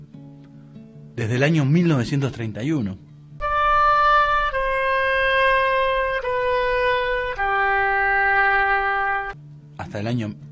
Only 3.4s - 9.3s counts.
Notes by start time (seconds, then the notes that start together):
3.40 D5
4.52 C5
6.22 B4
7.36 G4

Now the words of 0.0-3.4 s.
Desde el año 1931